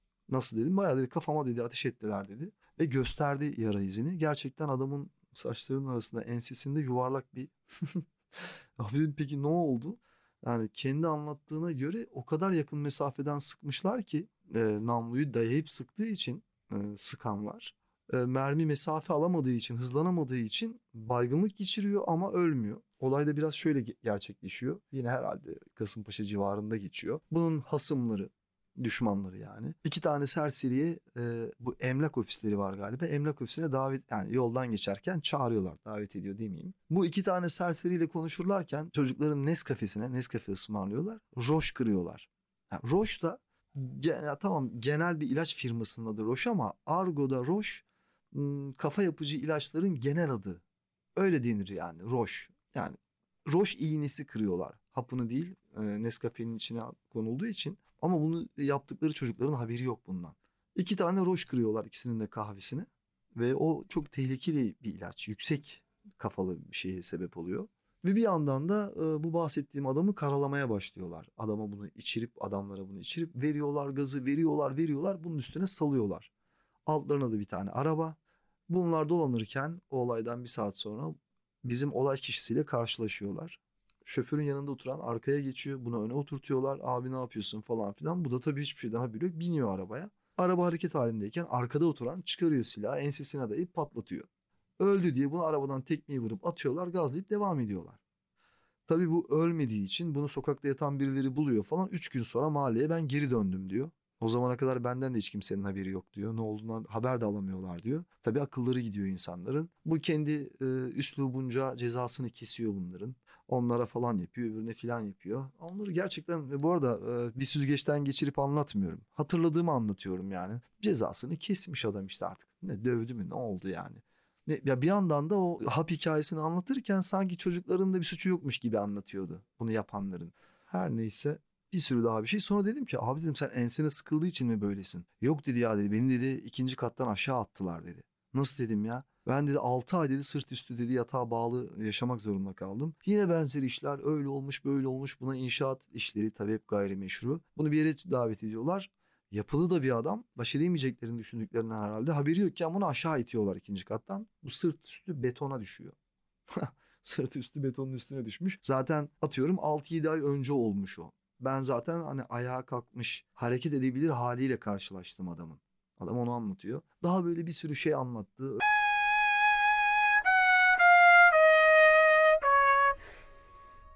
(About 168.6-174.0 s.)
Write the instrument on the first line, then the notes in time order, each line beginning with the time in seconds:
trumpet
168.60 G#5
170.24 F#5
170.78 F5
171.31 D#5
172.42 C#5